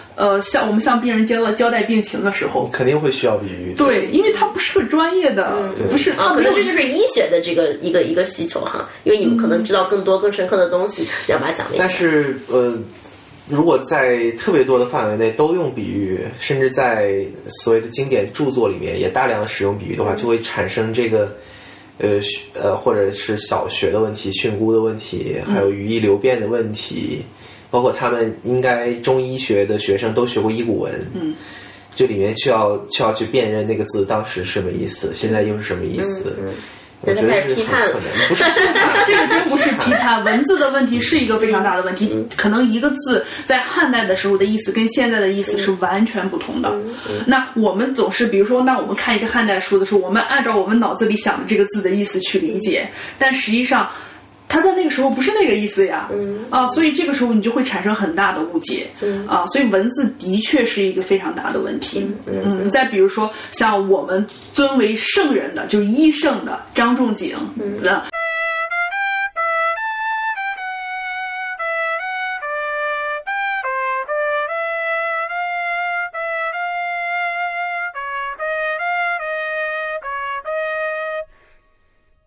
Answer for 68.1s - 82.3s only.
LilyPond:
\new Staff \with { instrumentName = "trumpet" } { \time 4/4 \tempo 4 = 146 e''4. f''8 g''4 e''4 | a''4. g''8 fis''2~ | fis''8 e''4 fis''4 d''4.~ | d''8 g''4 c''4 d''4 e''8~ |
e''4. f''2 e''8~ | e''8 f''2.~ f''8 | cis''4 dis''4 f''4 dis''4~ | dis''4 cis''4 dis''2 | }